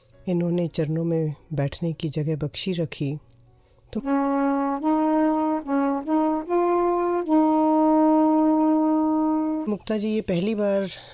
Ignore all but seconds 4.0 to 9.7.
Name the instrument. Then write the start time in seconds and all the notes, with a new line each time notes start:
saxophone
4.00 C#4
4.79 D#4
5.62 C#4
6.03 D#4
6.44 F4
7.23 D#4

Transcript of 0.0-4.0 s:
इन्होंने चरणों में बैठने की जगह बख्शी रखी। तो